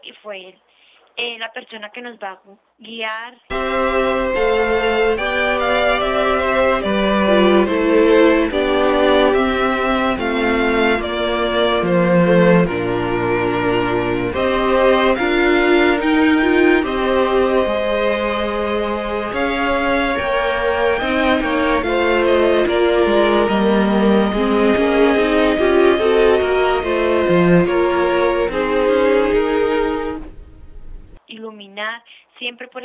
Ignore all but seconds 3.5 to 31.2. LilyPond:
<<
  \new Staff \with { instrumentName = "violin" } { \time 4/4 \tempo 4 = 72 e''4 f''4 g''8 f''8 e''4 | d''4 c''4 d''4 e''4 | f''4 d''4 c''4 ais'4~ | ais'4 dis''4 f''4 g''4 |
dis''2. f''4 | g''2 f''8 dis''8 d''4 | dis''1~ | dis''4 cis''4 c''4 ais'4 | }
  \new Staff \with { instrumentName = "violin" } { \time 4/4 c''2 d''4. c''8 | b'4 a'4 g'2 | f'1~ | f'4 c''4 ais'2 |
c''2. cis''4~ | cis''4 dis''8 cis''8 c''4 ais'4~ | ais'4 gis'4. g'8 a'8 ais'8 | c''4 ais'4 gis'2 | }
  \new Staff \with { instrumentName = "viola" } { \time 4/4 g'4 a'4 g'2~ | g'8 f'8 e'4 d'4 c'4~ | c'4 ais4. a8 d'4~ | d'4 g'4 f'4 dis'8 f'8 |
g'4 gis'2. | ais'4 dis'4 f'2 | ais4 c'8 cis'8 dis'8 f'8 fis'4 | f'2 dis'2 | }
  \new Staff \with { instrumentName = "cello" } { \time 4/4 c'4 a4 b4 c'4 | g4 a4 b4 c'4 | a4 ais4 f4 ais,4~ | ais,4 c'4 d'4 dis'4 |
c'4 gis2 cis'4 | ais4 c'8 ais8 a4 ais8 gis8 | g4 gis8 ais8 c'8 cis'8 c'8 ais8 | a8 f8 ais4 c'8 cis'8 dis'4 | }
>>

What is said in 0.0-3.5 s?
y fue Él. Eh, la persona que nos va a guiar,